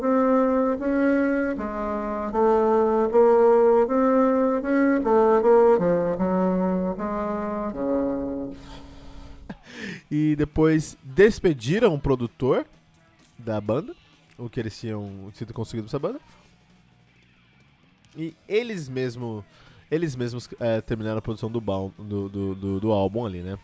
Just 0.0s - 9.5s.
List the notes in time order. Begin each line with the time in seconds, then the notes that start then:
0.00 C4
0.79 C#4
1.57 G#3
2.31 A3
3.11 A#3
3.87 C4
4.62 C#4
5.03 A3
5.42 A#3
5.78 F3
6.17 F#3
6.97 G#3
7.72 C#3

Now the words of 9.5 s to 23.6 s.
e depois despediram o produtor da banda, o que eles tinham sido conseguido essa banda. E eles mesmo eles mesmos é, terminaram a produção do, do, do, do, álbum ali, né?